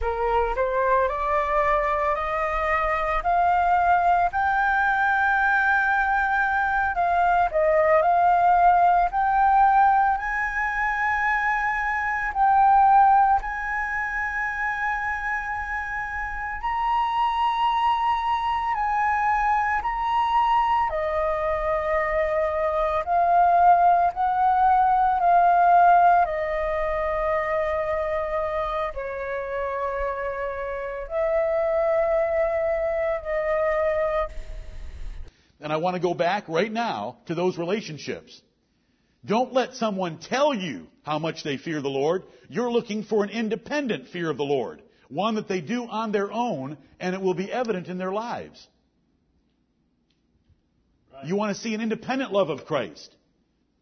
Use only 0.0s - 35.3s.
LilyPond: \new Staff \with { instrumentName = "flute" } { \time 4/4 \tempo 4 = 56 ais'8 c''8 d''4 dis''4 f''4 | g''2~ g''8 f''8 dis''8 f''8~ | f''8 g''4 gis''2 g''8~ | g''8 gis''2. ais''8~ |
ais''4. gis''4 ais''4 dis''8~ | dis''4. f''4 fis''4 f''8~ | f''8 dis''2~ dis''8 cis''4~ | cis''4 e''2 dis''4 | }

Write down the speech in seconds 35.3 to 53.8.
And I want to go back right now to those relationships. Don't let someone tell you how much they fear the Lord. You're looking for an independent fear of the Lord. One that they do on their own and it will be evident in their lives. Right. You want to see an independent love of Christ.